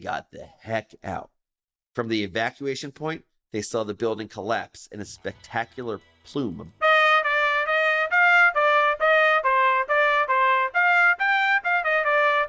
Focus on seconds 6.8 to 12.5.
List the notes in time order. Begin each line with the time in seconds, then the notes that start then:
6.81 D#5
7.23 D5
7.66 D#5
8.10 F5
8.54 D5
8.99 D#5
9.43 C5
9.88 D5
10.28 C5
10.74 F5
11.18 G5
11.64 F5
11.84 D#5
12.04 D5